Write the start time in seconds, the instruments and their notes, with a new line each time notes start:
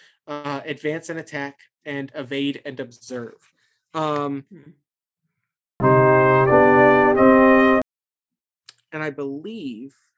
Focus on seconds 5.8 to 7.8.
5.80 tuba C3, trombone D#4, horn G4, trumpet C5
6.46 tuba B3, trombone D4, trumpet D5
7.14 trombone C4, tuba C4, trumpet D#5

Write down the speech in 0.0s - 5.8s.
uh, advance and attack, and evade and observe. Um, Hmm.